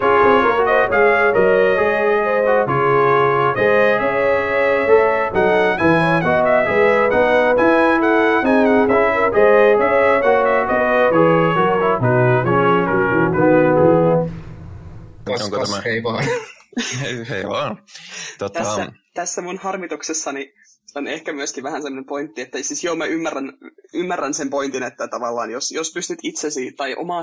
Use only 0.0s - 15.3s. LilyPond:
<<
  \new Staff \with { instrumentName = "trumpet" } { \time 4/4 \tempo 4 = 135 cis''4. dis''8 f''4 dis''4~ | dis''2 cis''2 | dis''4 e''2. | fis''4 gis''4 fis''8 e''4. |
fis''4 gis''4 fis''4 gis''8 fis''8 | e''4 dis''4 e''4 fis''8 e''8 | dis''4 cis''2 b'4 | cis''4 ais'4 b'4 gis'4 | }
  \new Staff \with { instrumentName = "horn" } { \time 4/4 gis'4 ais'8 c''8 cis''2~ | cis''4 c''4 gis'2 | c''4 cis''2. | a'4 b'8 cis''8 dis''4 b'4~ |
b'2 a'4 gis'4~ | gis'8 ais'8 c''4 cis''2 | b'2 ais'4 fis'4 | gis'4 fis'2~ fis'8 e'8 | }
  \new Staff \with { instrumentName = "trombone" } { \time 4/4 f'4~ f'16 fis'8. gis'4 ais'4 | gis'4. fis'8 f'2 | gis'2. a'4 | dis'4 e'4 fis'4 gis'4 |
dis'4 e'2 dis'4 | e'4 gis'2 fis'4~ | fis'4 gis'4 fis'8 e'8 dis'4 | cis'2 b2 | }
  \new Staff \with { instrumentName = "tuba" } { \time 4/4 cis'8 c'8 ais4 gis4 fis4 | gis2 cis2 | gis4 cis'2 a4 | fis4 e4 b4 gis4 |
b4 e'2 c'4 | cis'4 gis4 cis'4 ais4 | b4 e4 fis4 b,4 | f4 fis8 e8 dis4 e4 | }
>>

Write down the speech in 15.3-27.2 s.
Kas, onko kas, tämä, hei vaan. hei, hei vaan. Tota, Tässä, tässä mun harmituksessani on ehkä myöskin vähän sellainen pointti, että siis joo, mä ymmärrän, ymmärrän sen pointin, että tavallaan jos, jos pystyt itsesi tai omaa